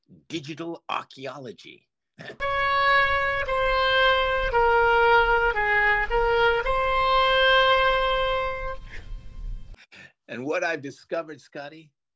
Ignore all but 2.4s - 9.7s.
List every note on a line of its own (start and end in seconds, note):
2.40 3.45 C#5
3.47 4.52 C5
4.52 5.54 A#4
5.54 6.07 G#4
6.10 6.62 A#4
6.64 8.75 C5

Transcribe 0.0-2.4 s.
digital archaeology.